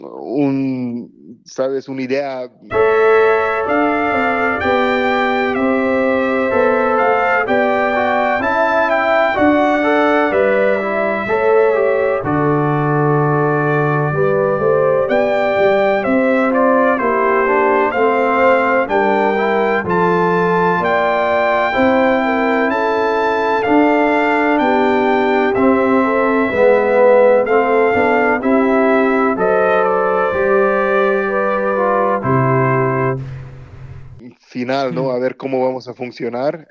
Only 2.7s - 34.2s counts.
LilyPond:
<<
  \new Staff \with { instrumentName = "trumpet" } { \time 4/4 \tempo 4 = 63 e''4 f''4 g''4 e''4~ | e''8 f''8 g''4 a''8 g''8 fis''4 | e''2 d''2~ | d''4 g''4 e''8 d''8 c''4 |
f''4 g''4 a''4 g''4~ | g''4 a''4 f''4 g''4 | e''2 f''4 e''4 | dis''8 d''2~ d''8 c''4 | }
  \new Staff \with { instrumentName = "horn" } { \time 4/4 cis''4 d''2 c''4~ | c''4 d''4 e''4 d''4~ | d''4 cis''4 a'2 | b'8 c''8 d''4 c''4 g'4 |
c''4 ais'4 a'4 d''4 | c''8 ais'8 a'2 g'4~ | g'8 a'8 b'4 a'4 g'4 | c''2 b'4 g'4 | }
  \new Staff \with { instrumentName = "trombone" } { \time 4/4 a'2 g'2 | a'4 g'8 fis'8 e'4 fis'8 a'8 | b'8 e'8 a'8 g'8 fis'2 | g'2~ g'8 f'8 e'8 d'8 |
c'4 d'8 e'8 f'2 | e'2 d'2 | c'4 b4 c'8 d'8 e'4 | a'4 g'4. f'8 e'4 | }
  \new Staff \with { instrumentName = "tuba" } { \time 4/4 a4 d'8 c'8 b4 c'4 | b8 a8 b4 cis'4 d'4 | g4 a4 d2 | g8 a8 b8 g8 c'4 ais4 |
a4 g4 f4 ais4 | c'4 cis'4 d'4 b4 | c'4 gis4 a8 b8 c'4 | fis4 g2 c4 | }
>>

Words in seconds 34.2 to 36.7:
final, ¿no? A ver cómo vamos a funcionar.